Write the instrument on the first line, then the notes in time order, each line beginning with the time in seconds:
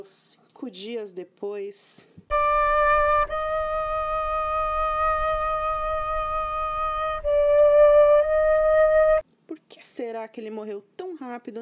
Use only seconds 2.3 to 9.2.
flute
2.30 D5
3.28 D#5
7.23 D5
8.22 D#5